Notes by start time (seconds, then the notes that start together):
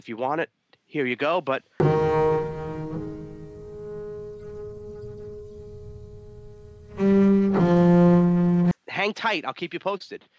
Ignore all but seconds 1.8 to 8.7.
1.80 D#3
2.94 G#3
6.97 G3
7.57 F3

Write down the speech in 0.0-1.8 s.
If you want it, here you go. But